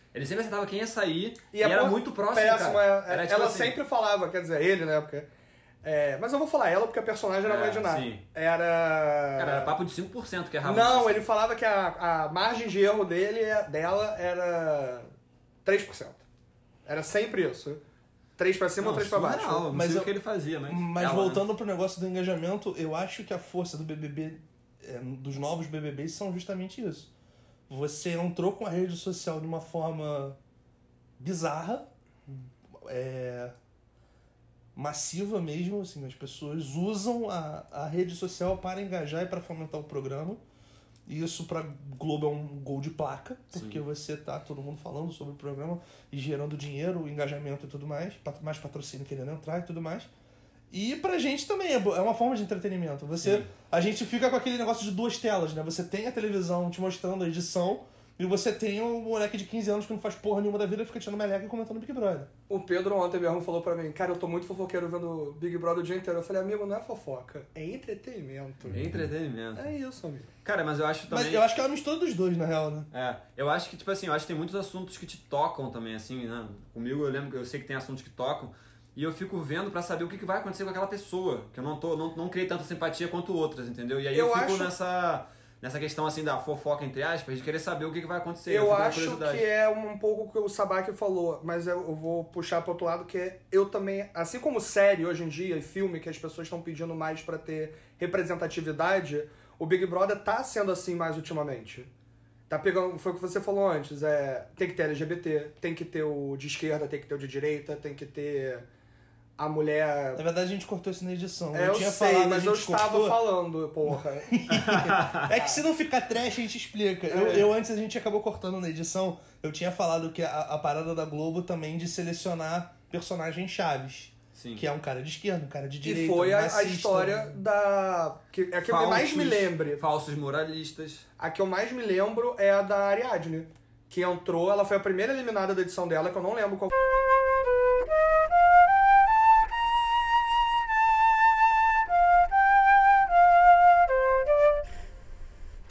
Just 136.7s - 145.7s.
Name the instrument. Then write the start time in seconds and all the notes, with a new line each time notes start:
flute
136.70 C5
137.44 B4
137.87 D#5
138.29 F5
138.66 G5
139.06 A5
139.50 A#5
140.67 A5
141.87 F5
142.30 G5
143.08 F5
143.87 C5
144.25 D5